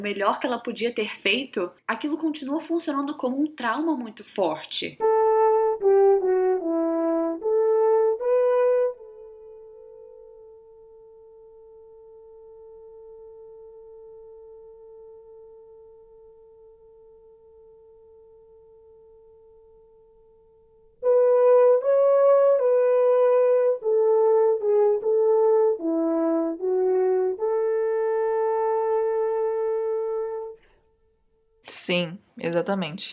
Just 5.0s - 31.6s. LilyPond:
\new Staff \with { instrumentName = "horn" } { \time 4/4 \tempo 4 = 75 a'4 g'8 fis'8 e'4 a'4 | b'4 a'2.~ | a'1~ | a'1~ |
a'1 | b'4 cis''4 b'4. a'8~ | a'8 gis'8 a'4 e'4 fis'4 | a'1 | }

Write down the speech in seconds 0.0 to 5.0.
o melhor que ela podia ter feito, aquilo continua funcionando como um trauma muito forte.